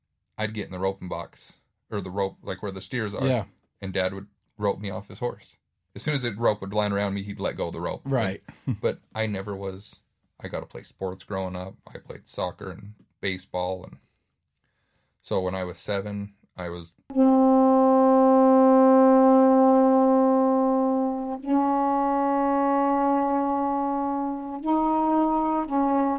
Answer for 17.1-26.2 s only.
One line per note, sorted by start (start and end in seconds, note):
17.10 21.39 C4
21.39 24.60 C#4
24.60 25.66 D#4
25.66 26.18 C#4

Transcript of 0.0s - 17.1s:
I'd get in the roping box or the rope, like where the steers are, Yeah. and Dad would rope me off his horse. As soon as the rope would line around me, he'd let go of the rope. Right. but I never was. I got to play sports growing up. I played soccer and baseball, and so when I was seven, I was